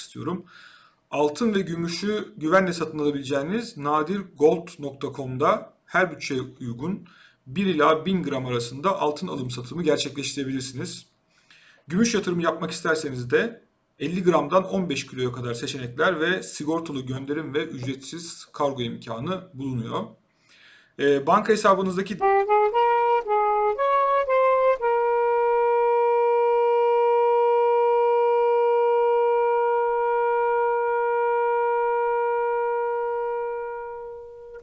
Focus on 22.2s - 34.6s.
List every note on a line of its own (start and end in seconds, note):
22.20 22.45 G4
22.45 22.71 G#4
22.71 23.23 A#4
23.25 23.75 G#4
23.75 24.26 C#5
24.26 24.78 C5
24.79 34.61 A#4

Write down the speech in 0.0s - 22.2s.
istiyorum. Altın ve gümüşü güvenle satın alabileceğiniz nadirgold.com'da her bütçeye uygun 1 ila 1000 gram arasında altın alım satımı gerçekleştirebilirsiniz. Gümüş yatırımı yapmak isterseniz de 50 gramdan 15 kiloya kadar seçenekler ve sigortalı gönderim ve ücretsiz kargo imkanı bulunuyor. E, banka hesabınızdaki